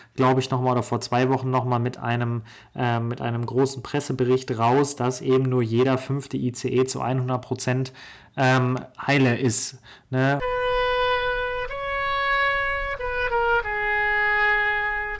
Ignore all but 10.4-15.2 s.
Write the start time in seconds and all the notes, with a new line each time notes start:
10.40 B4
11.69 C#5
12.99 B4
13.30 A#4
13.63 G#4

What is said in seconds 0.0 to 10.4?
glaube ich, nochmal oder vor zwei Wochen nochmal mit einem, äh, mit einem großen Pressebericht raus, dass eben nur jeder fünfte ICE zu 100 Prozent ähm, heile ist. Ne?